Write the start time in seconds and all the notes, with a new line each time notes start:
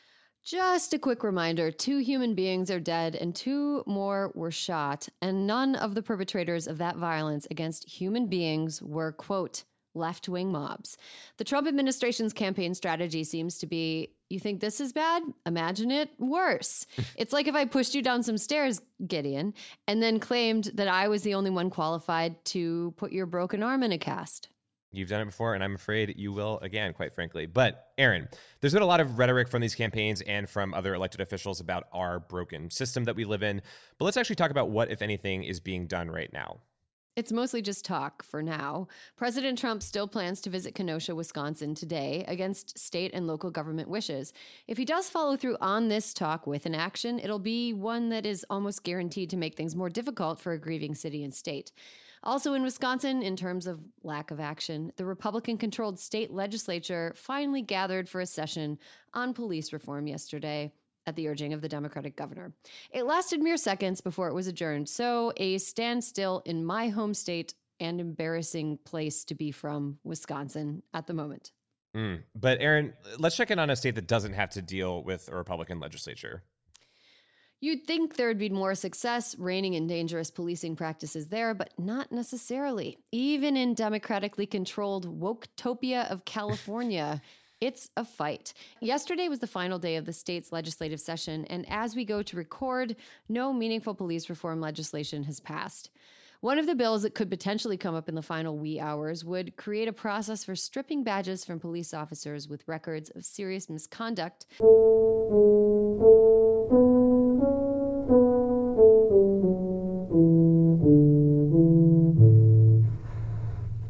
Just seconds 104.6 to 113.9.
104.60 A3
105.29 G#3
106.00 A3
106.70 B3
107.38 C#4
108.08 B3
108.76 A3
109.09 G3
109.41 F#3
110.10 E3
110.82 D3
111.50 E3
112.16 A2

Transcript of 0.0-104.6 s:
Just a quick reminder two human beings are dead and two more were shot, and none of the perpetrators of that violence against human beings were, quote, left wing mobs. The Trump administration's campaign strategy seems to be you think this is bad? Imagine it worse. it's like if I pushed you down some stairs, Gideon, and then claimed that I was the only one qualified to put your broken arm in a cast. You've done it before, and I'm afraid you will again, quite frankly. But, Erin, there's been a lot of rhetoric from these campaigns and from other elected officials about our broken system that we live in. But let's actually talk about what, if anything, is being done right now. It's mostly just talk for now. President Trump still plans to visit Kenosha, Wisconsin today against state and local government wishes. If he does follow through on this talk with an action, it'll be one that is almost guaranteed to make things more difficult for a grieving city and state. Also in Wisconsin, in terms of lack of action, the Republican controlled state legislature finally gathered for a session on police reform yesterday at the urging of the Democratic governor. It lasted mere seconds before it was adjourned, so a standstill in my home state and embarrassing place to be from, Wisconsin, at the moment. Mm. But, Erin, let's check in on a state that doesn't have to deal with a Republican legislature. You'd think there would be more success reining in dangerous policing practices there, but not necessarily. Even in democratically controlled Woketopia of California, It's a fight. Yesterday was the final day of the state's legislative session, and as we go to record, no meaningful police reform legislation has passed. One of the bills that could potentially come up in the final wee hours would create a process for stripping badges from police officers with records of serious misconduct